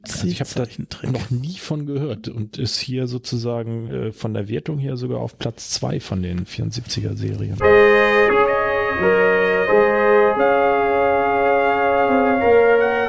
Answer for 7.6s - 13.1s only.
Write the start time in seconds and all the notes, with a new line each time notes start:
7.60 G#3 G#4 C5 D#5
8.28 C#4 G#4 C#5
8.46 D#5
8.98 F#3 A#4
9.66 G#3 G#4 C5
10.35 C#4 C#5 F5
12.07 C4
12.40 A#3 A#4
12.80 F#5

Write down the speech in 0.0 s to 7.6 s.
Also ich habe da noch nie von gehört und ist hier sozusagen äh, von der Wertung her sogar auf Platz zwei von den 74er Serien.